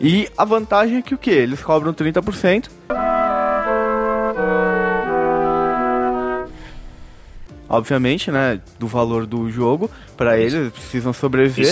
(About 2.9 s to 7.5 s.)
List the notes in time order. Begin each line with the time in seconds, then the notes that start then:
2.90 G#3 B3 E4 E5
3.28 D5
3.62 A3 C5
4.32 D#3 F#3 F#4 B4
4.70 A4
5.02 E3 B3 G4
5.42 E4
5.73 B2 F#4
6.11 D#4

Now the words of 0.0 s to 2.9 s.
E a vantagem é que o que? Eles cobram 30%,